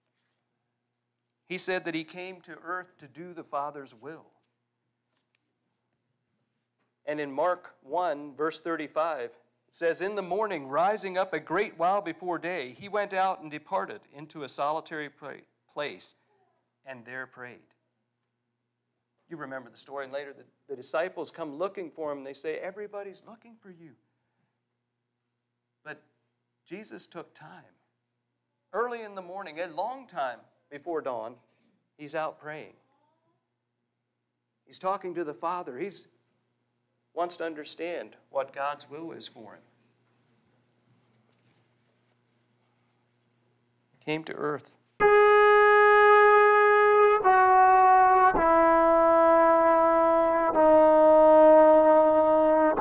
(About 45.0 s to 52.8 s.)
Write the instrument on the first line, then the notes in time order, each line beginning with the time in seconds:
trombone
45.00 G#4
47.23 F#4
48.36 E4
50.53 D#4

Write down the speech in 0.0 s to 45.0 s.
He said that he came to earth to do the Father's will. And in Mark 1, verse 35, it says, In the morning, rising up a great while before day, he went out and departed into a solitary place and there prayed. You remember the story, and later the, the disciples come looking for him. And they say, Everybody's looking for you. But Jesus took time. Early in the morning, a long time, before dawn, he's out praying. He's talking to the Father. He wants to understand what God's will is for him. He came to earth